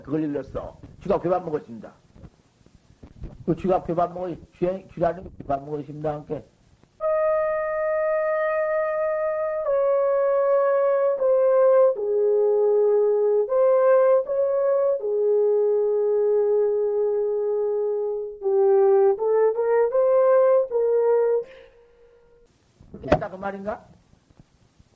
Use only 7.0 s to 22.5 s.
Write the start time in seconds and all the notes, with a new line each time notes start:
7.00 D#5
9.65 C#5
11.18 C5
11.96 G#4
13.48 C5
14.26 C#5
15.00 G#4
18.41 G4
19.18 A4
19.55 A#4
19.91 C5
20.70 A#4